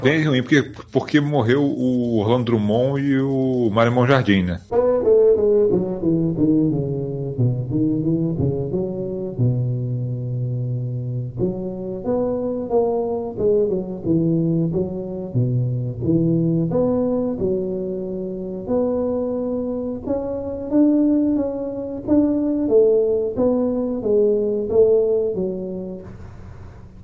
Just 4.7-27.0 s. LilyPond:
\new Staff \with { instrumentName = "tuba" } { \time 4/4 \tempo 4 = 90 b8 a8 gis8 fis8 e8 dis8 cis4 | b,8 dis8 e8 cis8 fis4 b,4~ | b,2 fis4 b4 | ais4 gis8 fis8 e4 fis4 |
b,4 e4 b4 fis4~ | fis4 b2 cis'4 | d'4 cis'4 d'4 a4 | b4 gis4 a4 fis4 | }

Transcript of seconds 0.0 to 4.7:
bem ruim, porque, porque morreu o Orlando Drummond e o Mário Monjardim, né?